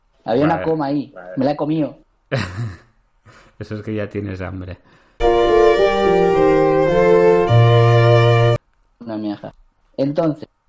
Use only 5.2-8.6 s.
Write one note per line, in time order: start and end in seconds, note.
5.20 5.47 A#3
5.20 5.78 F4
5.20 6.89 A#4
5.20 6.32 D5
5.47 5.75 A3
5.77 6.04 G3
5.77 6.87 G4
6.04 6.32 F3
6.32 6.88 D#3
6.32 7.47 C5
6.87 7.45 F3
6.87 8.56 F4
6.87 7.47 A4
7.47 8.56 A#2
7.47 8.56 A#4
7.47 8.56 D5